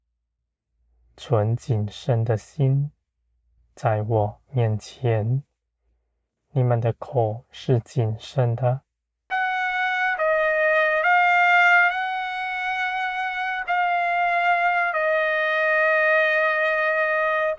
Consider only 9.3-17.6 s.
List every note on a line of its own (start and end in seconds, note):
9.30 10.17 F#5
10.18 11.03 D#5
11.03 11.90 F5
11.90 13.64 F#5
13.67 14.93 F5
14.93 17.54 D#5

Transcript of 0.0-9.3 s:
存谨慎的心。在我面前，你们的口是谨慎的，